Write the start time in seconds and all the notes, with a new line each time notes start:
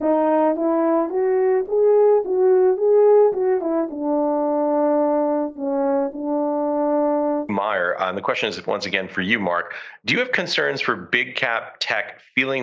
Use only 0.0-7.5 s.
0.01 D#4
0.56 E4
1.09 F#4
1.67 G#4
2.24 F#4
2.77 G#4
3.33 F#4
3.60 E4
3.90 D4
5.55 C#4
6.12 D4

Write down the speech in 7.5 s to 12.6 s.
Meyer. Uh, the question is once again for you, Mark. Do you have concerns for big cap tech feeling